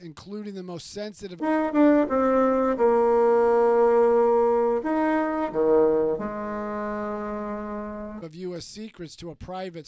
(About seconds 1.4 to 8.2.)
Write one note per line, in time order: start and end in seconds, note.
1.40 1.72 D#4
1.72 2.06 D4
2.08 2.77 C4
2.77 4.81 A#3
4.83 5.51 D#4
5.52 6.18 D#3
6.18 8.22 G#3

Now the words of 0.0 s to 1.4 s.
including the most sensitive